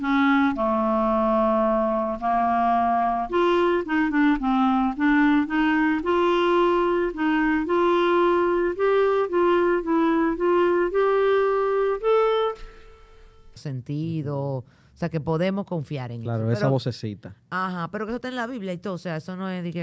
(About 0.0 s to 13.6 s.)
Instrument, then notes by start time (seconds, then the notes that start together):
clarinet
0.00 C#4
0.55 A3
2.20 A#3
3.29 F4
3.85 D#4
4.10 D4
4.39 C4
4.96 D4
5.46 D#4
6.03 F4
7.13 D#4
7.65 F4
8.75 G4
9.29 F4
9.82 E4
10.36 F4
10.91 G4
12.00 A4